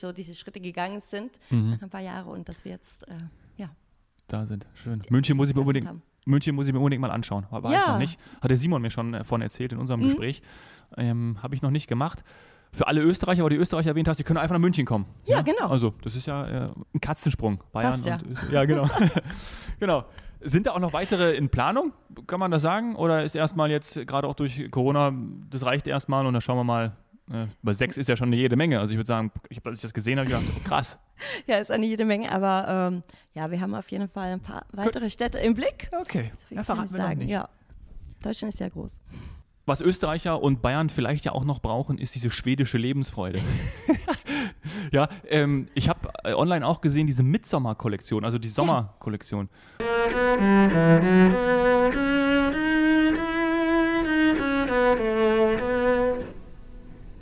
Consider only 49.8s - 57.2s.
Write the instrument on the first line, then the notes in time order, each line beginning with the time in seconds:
cello
49.80 A#3
50.12 B3
50.38 G3
50.72 E3
51.02 F#3
51.31 B3
51.93 C#4
52.52 D#4
53.15 E4
54.04 D#4
54.38 C#4
54.68 B3
54.97 A3
55.59 B3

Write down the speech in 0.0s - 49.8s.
so diese Schritte gegangen sind, mhm. nach ein paar Jahren und dass wir jetzt, äh, ja. Da sind, schön. München muss ich mir unbedingt, München muss ich mir unbedingt mal anschauen. War ja. ich noch nicht. Hat der Simon mir schon davon erzählt in unserem mhm. Gespräch. Ähm, Habe ich noch nicht gemacht. Für alle Österreicher, wo die Österreicher erwähnt hast, die können einfach nach München kommen. Ja, ja? genau. Also, das ist ja äh, ein Katzensprung. Bayern Fast, ja. und Ja, genau. genau. Sind da auch noch weitere in Planung? Kann man das sagen? Oder ist erstmal jetzt, gerade auch durch Corona, das reicht erstmal und dann schauen wir mal, bei sechs ist ja schon eine jede Menge. Also ich würde sagen, ich, als ich das gesehen habe, ich gedacht, oh, krass. ja, ist eine jede Menge, aber ähm, ja, wir haben auf jeden Fall ein paar weitere Städte im Blick. Okay, so ja, verraten wir sagen. Nicht. Ja, Deutschland ist ja groß. Was Österreicher und Bayern vielleicht ja auch noch brauchen, ist diese schwedische Lebensfreude. ja, ähm, ich habe äh, online auch gesehen, diese Mitsommer-Kollektion, also die Sommerkollektion.